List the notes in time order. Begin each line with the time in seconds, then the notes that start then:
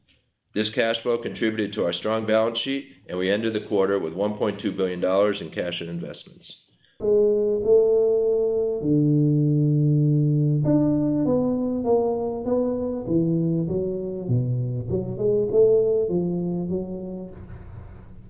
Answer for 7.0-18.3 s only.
7.00 G#3
7.63 A3
8.81 D3
10.64 D4
11.25 B3
11.84 A#3
12.45 B3
13.07 E3
13.68 F#3
14.28 B2
14.90 F#3
15.17 G#3
15.51 A3
16.09 F3
16.69 F#3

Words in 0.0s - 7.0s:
This cash flow contributed to our strong balance sheet, and we ended the quarter with $1.2 billion in cash and investments.